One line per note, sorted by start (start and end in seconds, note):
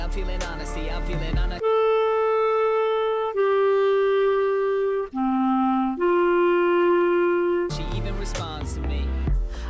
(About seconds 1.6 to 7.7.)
1.60 3.34 A4
3.34 5.07 G4
5.12 5.97 C4
5.97 7.69 F4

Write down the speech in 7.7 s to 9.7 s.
She even responds to me.